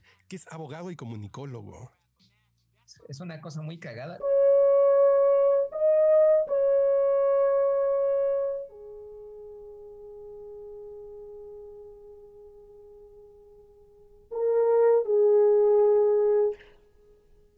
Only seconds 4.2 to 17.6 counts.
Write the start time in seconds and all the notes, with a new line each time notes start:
4.20 C#5
5.72 D#5
6.47 C#5
8.69 G#4
14.31 A#4
15.05 G#4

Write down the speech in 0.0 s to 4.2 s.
que es abogado y comunicólogo. Es una cosa muy cagada.